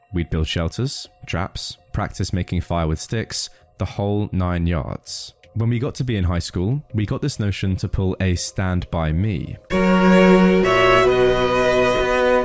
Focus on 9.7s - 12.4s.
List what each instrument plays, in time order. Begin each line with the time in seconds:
9.70 cello F#3, viola F#4, violin A#4 C#5
10.62 cello A#2, violin C#5 E5
11.03 cello B2, violin B4 D#5
12.00 cello B3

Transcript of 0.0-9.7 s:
We'd build shelters, traps, practice making fire with sticks, the whole nine yards. When we got to be in high school, we got this notion to pull a Stand By Me.